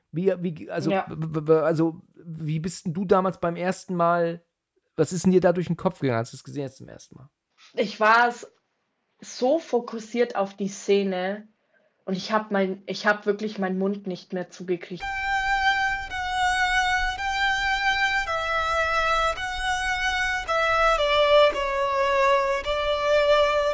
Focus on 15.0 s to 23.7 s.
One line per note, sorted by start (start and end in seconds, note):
15.00 16.09 G5
16.09 17.17 F#5
17.17 18.26 G5
18.26 19.35 E5
19.36 20.45 F#5
20.47 20.97 E5
20.97 21.52 D5
21.54 22.63 C#5
22.64 23.73 D5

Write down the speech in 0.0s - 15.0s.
Wie, wie, also, ja. also, wie bist denn du damals beim ersten Mal, was ist denn dir da durch den Kopf gegangen, als du es gesehen hast zum ersten Mal? Ich war so fokussiert auf die Szene, und ich habe mein, ich habe wirklich meinen Mund nicht mehr zugekriegt.